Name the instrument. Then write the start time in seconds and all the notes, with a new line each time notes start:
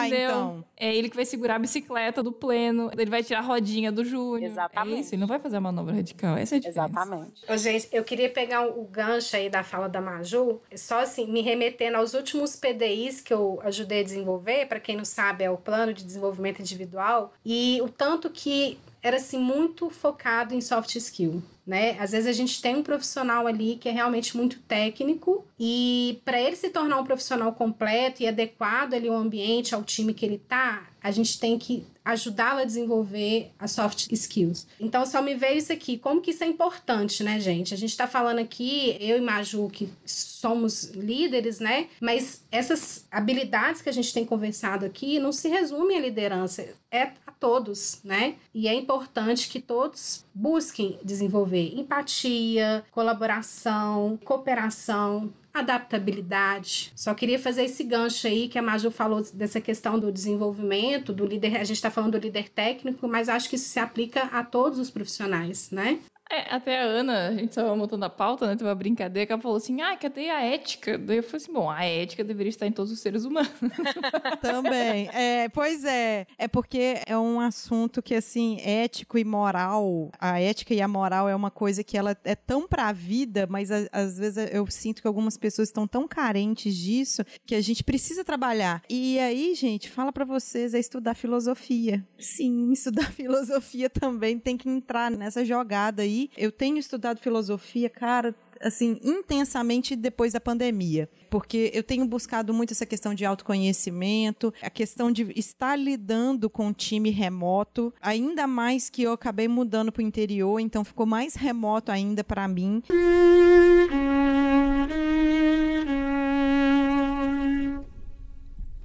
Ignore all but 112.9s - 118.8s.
viola
112.90 F4
113.89 C#4
114.88 D#4
115.86 C#4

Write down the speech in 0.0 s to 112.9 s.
Vai, então. É ele que vai segurar a bicicleta do pleno, ele vai tirar a rodinha do Júnior. Exatamente. É isso, ele não vai fazer a manobra radical. Essa é a diferença. Exatamente. Ô, gente, eu queria pegar o gancho aí da fala da Maju, só assim, me remetendo aos últimos PDIs que eu ajudei a desenvolver, para quem não sabe, é o Plano de Desenvolvimento Individual, e o tanto que era assim muito focado em soft skill, né? Às vezes a gente tem um profissional ali que é realmente muito técnico e para ele se tornar um profissional completo e adequado ali ao ambiente, ao time que ele tá, a gente tem que ajudá-lo a desenvolver as soft skills. Então só me veio isso aqui, como que isso é importante, né, gente? A gente está falando aqui, eu e Maju, que somos líderes, né? Mas essas habilidades que a gente tem conversado aqui não se resumem à liderança, é a todos, né? E é importante que todos busquem desenvolver empatia, colaboração, cooperação, adaptabilidade. Só queria fazer esse gancho aí que a Maju falou dessa questão do desenvolvimento, do líder, a gente está falando do líder técnico, mas acho que isso se aplica a todos os profissionais, né? É, até a Ana, a gente tava montando a pauta, né? Teve uma brincadeira que ela falou assim: ah, cadê a ética? Daí eu falei assim: bom, a ética deveria estar em todos os seres humanos. Também. É, pois é. É porque é um assunto que, assim, ético e moral, a ética e a moral é uma coisa que ela é tão pra vida, mas a, às vezes eu sinto que algumas pessoas estão tão carentes disso que a gente precisa trabalhar. E aí, gente, fala para vocês, é estudar filosofia. Sim, estudar filosofia também tem que entrar nessa jogada aí eu tenho estudado filosofia, cara, assim, intensamente depois da pandemia porque eu tenho buscado muito essa questão de autoconhecimento, a questão de estar lidando com um time remoto, ainda mais que eu acabei mudando para o interior, então ficou mais remoto ainda para mim.